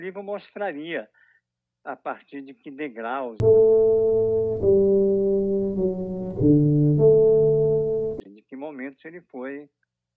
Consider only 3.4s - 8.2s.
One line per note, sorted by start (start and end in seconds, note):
3.40 4.60 A3
4.62 5.76 G3
5.76 6.36 F#3
6.39 6.97 D3
6.97 8.17 A3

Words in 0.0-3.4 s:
livro mostraria a partir de que degraus